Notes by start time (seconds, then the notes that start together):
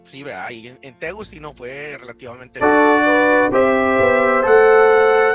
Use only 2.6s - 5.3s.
2.60 D4 F#4 A4 D5
3.06 B4
3.51 C4 G4 C5 E5
3.99 B3
4.42 A3 A4 F#5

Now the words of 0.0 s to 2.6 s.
sí, ¿verdad? Y en, en Tegus sí no fue relativamente